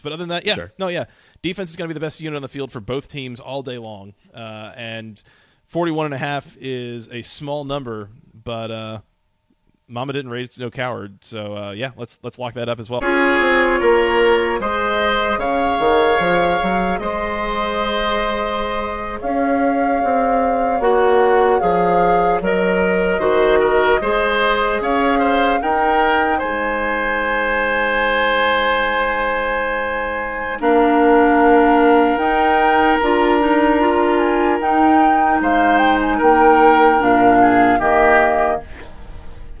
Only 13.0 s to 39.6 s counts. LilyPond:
<<
  \new Staff \with { instrumentName = "flute" } { \time 4/4 \tempo 4 = 75 cis''2 dis''4 f''4~ | f''4 dis''2~ dis''8. f''16~ | f''4.~ f''16 fis''4 f''4 dis''16~ | dis''2~ dis''8. f''4 g''16~ |
g''8. gis''2.~ gis''16~ | gis''2 f''2 | g''4 ais''4. gis''8 g''4 | f''8 g''16 gis''16 g''4 f''4 dis''4 | }
  \new Staff \with { instrumentName = "oboe" } { \time 4/4 gis'4 ais'4 c''4 cis''4~ | cis''4 c''2~ c''8. cis''16~ | cis''1~ | cis''8. c''8 ais'8 c''4 cis''8 c''8 ais'16~ |
ais'8. c''2.~ c''16~ | c''2 ais'2~ | ais'1 | c''4 ais'4. gis'8 g'4 | }
  \new Staff \with { instrumentName = "clarinet" } { \time 4/4 f'2 gis'2~ | gis'1~ | gis'4.~ gis'16 fis'4 gis'4 ais'16~ | ais'8. fis'4 gis'2 dis'16~ |
dis'1~ | dis'2 d'2 | dis'4 f'8 dis'8 f'4 dis'4~ | dis'2 d'4 ais4 | }
  \new Staff \with { instrumentName = "bassoon" } { \time 4/4 cis'8 c'8 ais4 gis4 cis8 dis8 | f8 fis8 gis2~ gis8. cis'16~ | cis'8. c'4 ais4 f4 fis16~ | fis8. dis4 gis4 cis'4 dis'16~ |
dis'8. gis2.~ gis16~ | gis2 ais2 | dis'4 d'2 dis'4 | gis4 ais4 ais,4 dis4 | }
>>